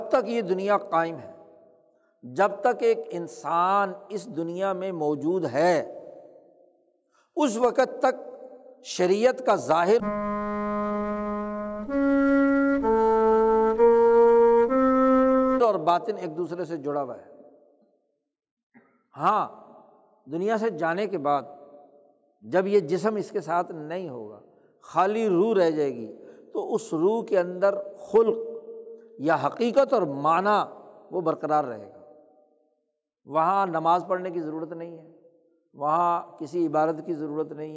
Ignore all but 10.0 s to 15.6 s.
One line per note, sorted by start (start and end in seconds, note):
10.00 11.86 G#3
11.86 12.80 C#4
12.81 13.75 A3
13.76 14.67 A#3
14.67 15.60 C4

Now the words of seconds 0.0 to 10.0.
تک یہ دنیا قائم ہے، جب تک ایک انسان اس دنیا میں موجود ہے، اس وقت تک شریعت کا ظاہر